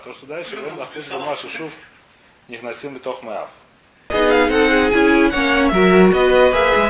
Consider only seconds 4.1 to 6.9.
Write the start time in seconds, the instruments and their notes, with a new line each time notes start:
4.10 cello B3, viola D#4, violin G#4 D#5
4.30 violin F5
4.49 cello C4, violin A4 F#5
4.70 violin G#4
4.90 cello C#4, viola E4, violin G#5
5.30 cello A#3, viola C#4, violin C#5 F#5
5.68 cello F#3, viola F#4, violin A#4 E5
6.12 cello B3, violin B4 D#5
6.52 cello A#3, viola G#4, violin E5
6.76 cello G#3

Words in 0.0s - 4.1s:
То, что дальше, он находится в Машу Шуф, них носил мэав.